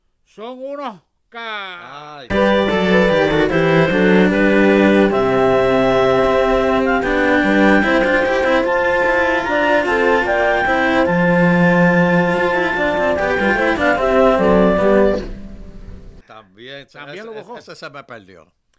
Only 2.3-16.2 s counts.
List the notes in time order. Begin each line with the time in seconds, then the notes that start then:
2.30 G3 G4 B4 D5
2.69 F#3 A4
2.90 B4
3.09 D#3 G4
3.29 F#4 A4
3.49 E3 E4 G4 C5
3.90 F#3 D4 A4
4.30 G3 G4 B4
5.10 C3 C4 E5
6.24 C4
6.84 F5
7.01 B3 D4 G5
7.43 G3 B4
7.82 C4 E4 C5
8.03 D4 F4
8.25 E4 G4
8.43 C4 E4
8.63 F4 A5
9.05 E4
9.43 D4 D5 A#5
9.85 C4 A4 A5
10.23 A#3 D5 G5
10.65 C4 E4 C5
11.05 F3 F4 A5
12.36 F4
12.53 E4
12.76 D4 D5
12.97 C4
13.16 B3 G4 G5
13.34 G3 F4 B4
13.53 A3 E4 C5
13.76 B3 D4 D5 F5
13.95 C4 G4 E5
14.37 F#3 A4 D5
14.77 G3 B3 G4